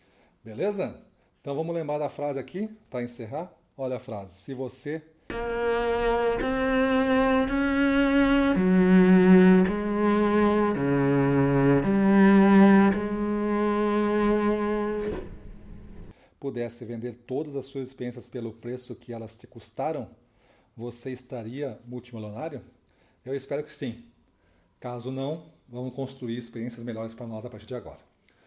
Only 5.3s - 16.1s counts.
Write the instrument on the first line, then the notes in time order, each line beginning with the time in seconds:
cello
5.30 A#3
6.41 C4
7.48 C#4
8.55 F#3
9.67 G#3
10.75 C#3
11.83 G3
12.93 G#3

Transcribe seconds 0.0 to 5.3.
Beleza? Então vamos lembrar da frase aqui para encerrar. Olha a frase: se você